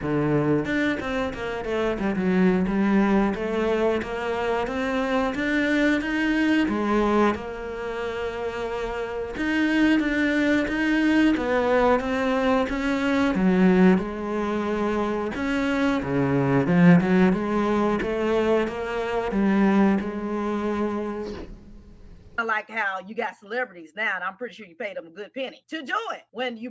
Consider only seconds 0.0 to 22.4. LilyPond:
\new Staff \with { instrumentName = "cello" } { \time 4/4 \tempo 4 = 90 d4 d'8 c'8 ais8 a8 g16 fis8. | g4 a4 ais4 c'4 | d'4 dis'4 gis4 ais4~ | ais2 dis'4 d'4 |
dis'4 b4 c'4 cis'4 | fis4 gis2 cis'4 | cis4 f8 fis8 gis4 a4 | ais4 g4 gis2 | }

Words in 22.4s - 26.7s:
of like how you got celebrities now, and I'm pretty sure you paid them a good penny to do it when you